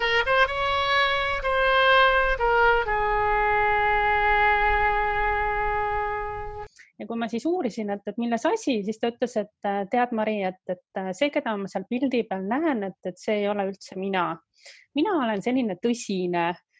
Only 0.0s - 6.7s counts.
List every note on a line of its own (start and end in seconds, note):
0.00 0.23 A#4
0.26 0.47 C5
0.47 1.42 C#5
1.42 2.38 C5
2.38 2.85 A#4
2.85 6.66 G#4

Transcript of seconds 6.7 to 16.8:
ja kui ma siis uurisin, et, et milles asi, siis ta ütles, et tead, Mari, et, et see, keda ma seal pildi peal näen, et, et see ei ole üldse mina. mina olen selline tõsine